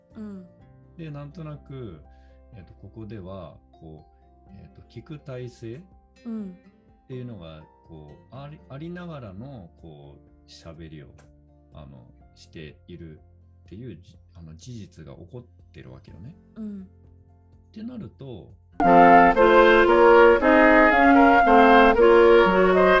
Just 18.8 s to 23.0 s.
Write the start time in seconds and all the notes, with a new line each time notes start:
18.80 F3 C4 A4 F5
19.34 A3 F4 C5
19.85 A#3 A#4 C#5
20.39 C4 D#4 G#4 D#5
20.90 C#4 F5
21.14 A#4
21.42 A3 C4 C5
21.95 A#3 F4 A#4 C#5
22.45 F#3 F#4
22.73 C5 D#5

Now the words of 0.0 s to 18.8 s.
うん。でなんとなく、えー、とここではこう、えー、と聞く体制うん。っていうのがこうありありながらのこう喋りをあのしているっていうじあの事実が起こってるわけよね。うん。ってなると